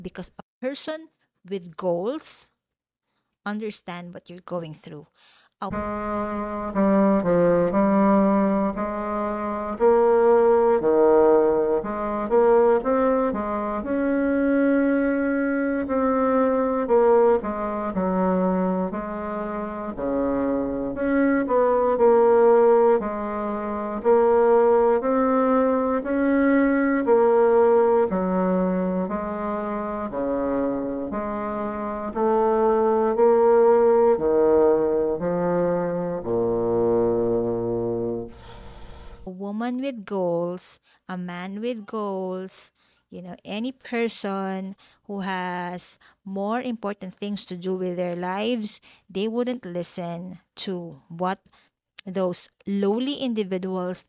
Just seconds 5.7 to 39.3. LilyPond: \new Staff \with { instrumentName = "bassoon" } { \time 4/4 \tempo 4 = 59 gis4 g8 f8 g4 gis4 | ais4 dis4 gis8 ais8 c'8 gis8 | cis'2 c'4 ais8 gis8 | fis4 gis4 cis4 cis'8 b8 |
ais4 gis4 ais4 c'4 | cis'4 ais4 fis4 gis4 | cis4 gis4 a4 ais4 | dis4 f4 ais,2 | }